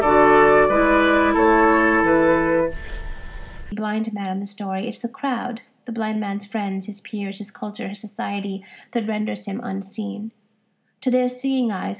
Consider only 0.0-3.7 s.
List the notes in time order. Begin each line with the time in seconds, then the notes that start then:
0.00 D3 F#4 A4 D5
0.68 G#3 E4 B4
1.33 A3 A4 C#5
2.02 E3 B4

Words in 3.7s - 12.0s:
blind man in the story, it's the crowd, the blind man's friends, his peers, his culture, his society, that renders him unseen. To their seeing eyes,